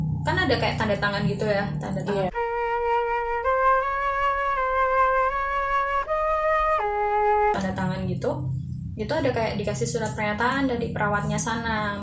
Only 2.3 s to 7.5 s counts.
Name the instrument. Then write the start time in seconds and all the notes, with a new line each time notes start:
flute
2.33 A#4
3.43 C5
3.81 C#5
4.55 C5
5.29 C#5
6.06 D#5
6.78 G#4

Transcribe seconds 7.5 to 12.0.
tanda tangan gitu. Itu ada kayak dikasih surat pernyataan dari perawatnya sana.